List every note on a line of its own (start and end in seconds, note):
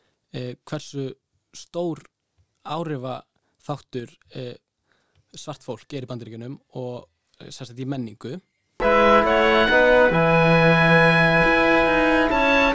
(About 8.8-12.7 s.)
8.80 9.23 G#3
8.80 9.70 E4
8.80 9.24 B4
8.80 9.24 E5
9.23 9.67 A3
9.23 9.69 C#5
9.23 10.12 F#5
9.69 10.10 B3
9.69 10.10 D#4
9.69 12.31 B4
10.10 11.42 E3
10.10 12.73 E4
10.10 12.30 G#5
11.44 11.85 E4
11.85 12.29 D#4
12.30 12.74 C#4
12.30 12.74 C#5
12.30 12.74 A5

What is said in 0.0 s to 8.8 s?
e, hversu stór áhrifa þáttur e, svart fólk er í bandaríkunum og sérstaklega í menningu